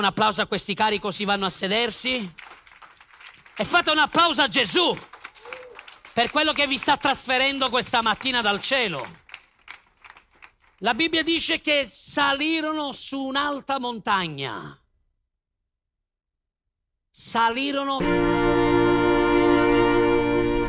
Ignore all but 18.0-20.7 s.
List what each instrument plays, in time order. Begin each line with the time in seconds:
18.00 cello A#2, viola D4, violin F4 A#4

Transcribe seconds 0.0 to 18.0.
un applauso a questi cari così vanno a sedersi e fate un applauso a Gesù per quello che vi sta trasferendo questa mattina dal cielo. La Bibbia dice che salirono su un'alta montagna. Salirono